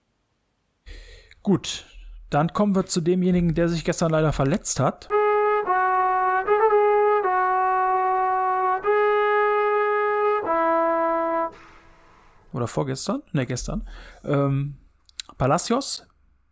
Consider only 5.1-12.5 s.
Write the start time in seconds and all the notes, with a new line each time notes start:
5.10 G#4
5.66 F#4
6.46 G#4
6.59 A4
6.70 G#4
7.23 F#4
8.83 G#4
10.45 E4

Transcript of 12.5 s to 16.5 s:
Oder vorgestern? Ne, gestern. Ähm, Palacios.